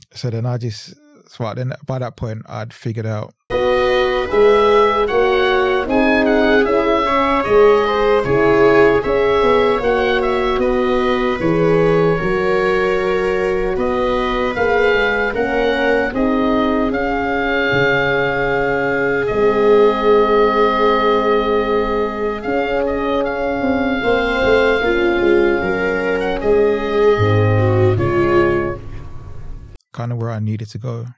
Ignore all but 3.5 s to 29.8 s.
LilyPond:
<<
  \new Staff \with { instrumentName = "oboe" } { \time 4/4 \tempo 4 = 76 dis''4 e''4 fis''4 gis''8 fis''8 | e''4 dis''4 cis''4 e''4 | fis''8 e''8 dis''4 cis''2~ | cis''4 dis''4 f''4 fis''4 |
dis''4 f''2. | dis''1 | f''8 dis''8 f''2.~ | f''8. fis''16 dis''2 cis''4 | }
  \new Staff \with { instrumentName = "viola" } { \time 4/4 b'2 cis''4 gis'4~ | gis'8 cis''4 c''8 gis'4 cis''4~ | cis''4 b'2 ais'4~ | ais'4 b'2 ais'4 |
gis'1~ | gis'1~ | gis'2 c''4 f'4 | ais'4 gis'4. fis'8 f'4 | }
  \new Staff \with { instrumentName = "horn" } { \time 4/4 fis'4 gis'4 fis'4 dis'4 | e'8 cis'8 gis'4 e'4 gis'4 | fis'2 gis'4 fis'4~ | fis'2 gis'4 cis'4 |
dis'4 cis'2. | c'1 | cis'2 c'4 cis'4~ | cis'2 c'4 gis4 | }
  \new Staff \with { instrumentName = "tuba" } { \time 4/4 b4 gis4 ais4 c'4 | cis'4 gis4 cis4 cis'8 b8 | ais4 b4 e4 fis4~ | fis4 b4 ais8 gis8 ais4 |
c'4 cis'4 cis2 | gis1 | cis'4. c'8 ais8 a8 ais8 gis8 | fis4 gis4 gis,4 cis4 | }
>>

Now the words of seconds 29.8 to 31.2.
kind of where I needed to go.